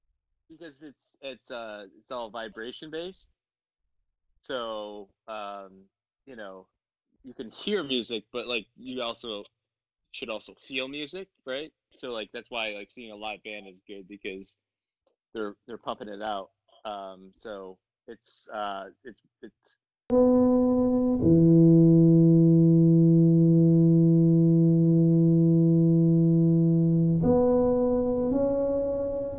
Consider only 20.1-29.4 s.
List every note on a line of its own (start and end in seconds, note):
20.10 21.19 B3
21.22 27.22 E3
27.23 28.31 B3
28.31 29.38 C#4